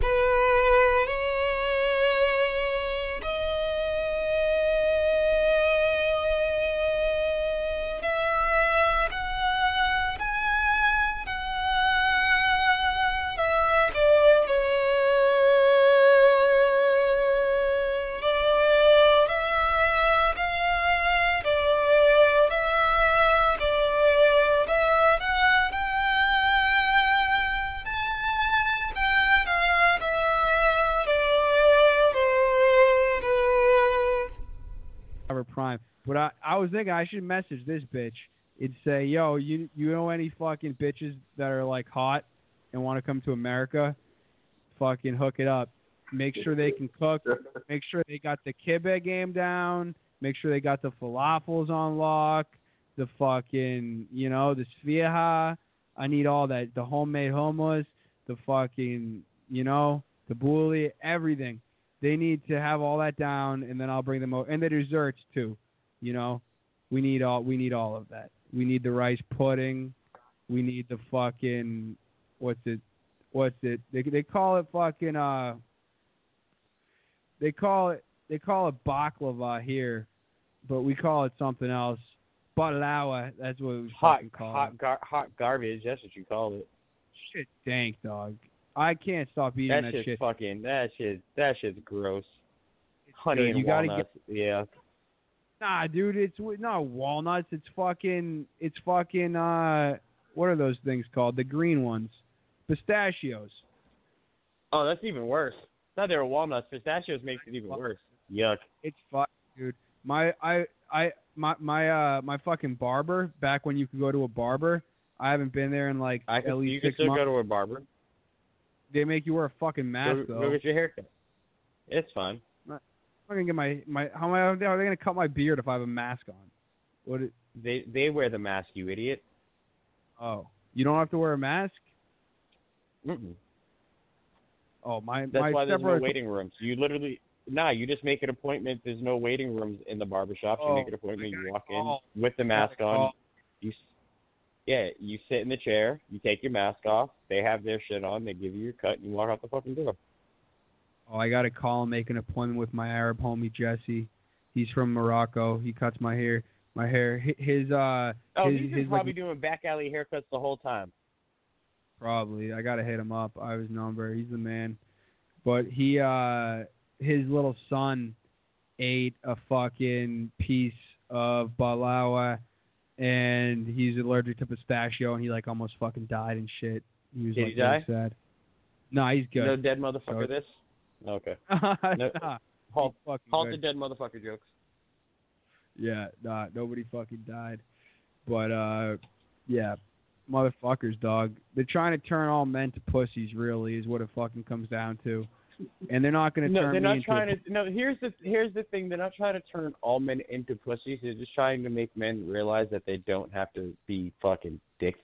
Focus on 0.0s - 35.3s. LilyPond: \new Staff \with { instrumentName = "violin" } { \time 4/4 \tempo 4 = 56 b'4 cis''2 dis''4~ | dis''2.~ dis''8 e''8~ | e''8 fis''4 gis''4 fis''4.~ | fis''8 e''8 d''8 cis''2~ cis''8~ |
cis''4 d''4 e''4 f''4 | d''4 e''4 d''4 e''8 fis''8 | g''2 a''4 g''8 f''8 | e''4 d''4 c''4 b'4 | }